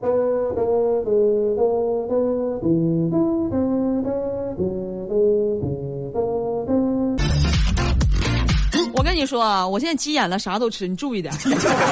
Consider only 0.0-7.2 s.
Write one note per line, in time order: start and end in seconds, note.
0.02 0.54 B3
0.55 1.05 A#3
1.05 1.57 G#3
1.57 2.09 A#3
2.09 2.61 B3
2.62 3.11 E3
3.11 3.51 E4
3.51 4.03 C4
4.04 4.56 C#4
4.57 5.08 F#3
5.08 5.60 G#3
5.61 6.14 C#3
6.14 6.66 A#3
6.67 7.18 C4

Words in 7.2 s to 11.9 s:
我跟你说啊，我现在急眼了，啥都吃，你注意点。